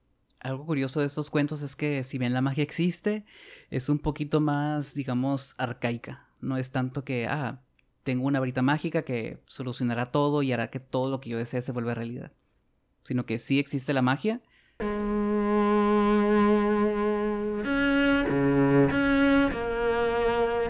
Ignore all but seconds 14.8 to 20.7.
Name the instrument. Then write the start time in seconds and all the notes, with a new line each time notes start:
cello
14.80 G#3
17.64 C#4
18.29 C#3
18.90 C#4
19.51 A#3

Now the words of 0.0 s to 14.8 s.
Algo curioso de estos cuentos es que si bien la magia existe, es un poquito más, digamos, arcaica. No es tanto que, ah, tengo una varita mágica que solucionará todo y hará que todo lo que yo desee se vuelva realidad. Sino que sí existe la magia,